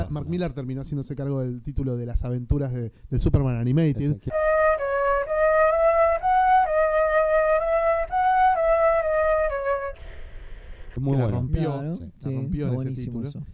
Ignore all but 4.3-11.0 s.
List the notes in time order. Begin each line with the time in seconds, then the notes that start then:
4.30 D#5
4.77 C#5
5.26 D#5
5.71 E5
6.20 F#5
6.65 D#5
7.59 E5
8.09 F#5
8.55 E5
9.02 D#5
9.49 C#5